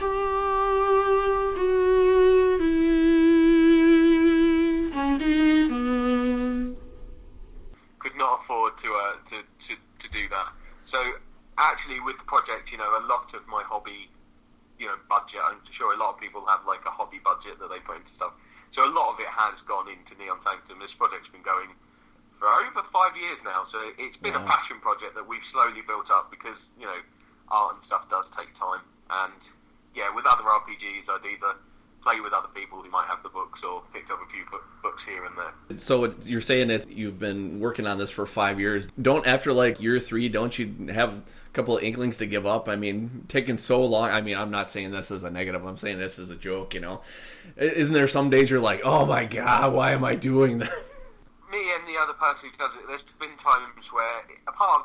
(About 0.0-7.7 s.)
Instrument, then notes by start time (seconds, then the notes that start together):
viola
0.00 G4
1.56 F#4
2.59 E4
4.92 C#4
5.20 D#4
5.69 B3